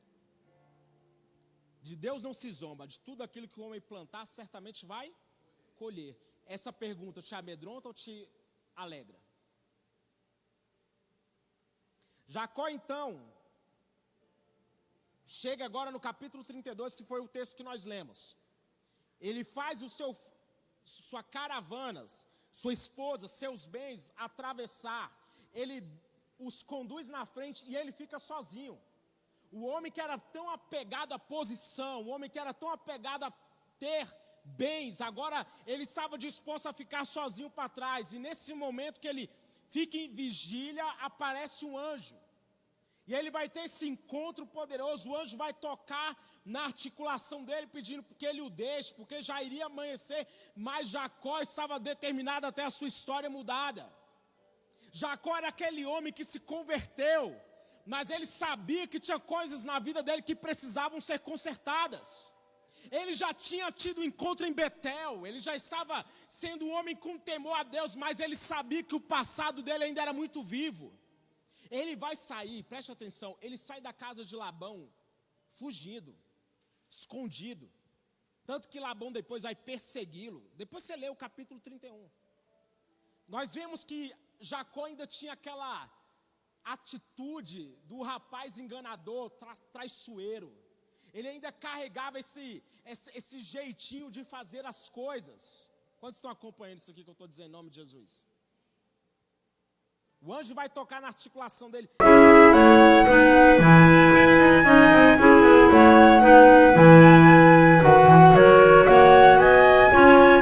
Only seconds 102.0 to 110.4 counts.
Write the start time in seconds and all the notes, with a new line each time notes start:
102.00 C#4 E4 G#4 E5
102.52 A3 C#5 F#5
103.05 B3 D#4 B4
103.58 E3 E4 G#5
104.14 E4
104.39 D#4
104.64 C#4 D#4 D#5
104.91 C4
105.18 C#4 E4 G#4
105.42 B3
105.71 A3 C#5 F#5
106.20 B3 D#4 B4
106.73 E3 E4 G#5
107.81 D#3 F#4 F#5
108.06 E3
108.33 F#3 A#4 C#5
108.86 A#3 C#5 F#5
109.36 B3 D#5 G#5
109.91 C#4 F4 C#5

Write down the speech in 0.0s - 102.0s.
De Deus não se zomba, de tudo aquilo que o homem plantar, certamente vai colher. Essa pergunta te amedronta ou te alegra? Jacó, então, chega agora no capítulo 32, que foi o texto que nós lemos. Ele faz o seu sua caravanas, sua esposa, seus bens atravessar. Ele os conduz na frente e ele fica sozinho. O homem que era tão apegado à posição, o homem que era tão apegado a ter bens, agora ele estava disposto a ficar sozinho para trás. E nesse momento que ele fica em vigília, aparece um anjo. E ele vai ter esse encontro poderoso. O anjo vai tocar na articulação dele, pedindo que ele o deixe, porque já iria amanhecer. Mas Jacó estava determinado até a sua história mudada. Jacó era aquele homem que se converteu, mas ele sabia que tinha coisas na vida dele que precisavam ser consertadas. Ele já tinha tido um encontro em Betel, ele já estava sendo um homem com temor a Deus, mas ele sabia que o passado dele ainda era muito vivo. Ele vai sair, preste atenção, ele sai da casa de Labão fugindo, escondido. Tanto que Labão depois vai persegui-lo. Depois você lê o capítulo 31. Nós vemos que Jacó ainda tinha aquela atitude do rapaz enganador, tra traiçoeiro. Ele ainda carregava esse, esse, esse, jeitinho de fazer as coisas. Quantos estão acompanhando isso aqui que eu estou dizendo em nome de Jesus? O anjo vai tocar na articulação dele.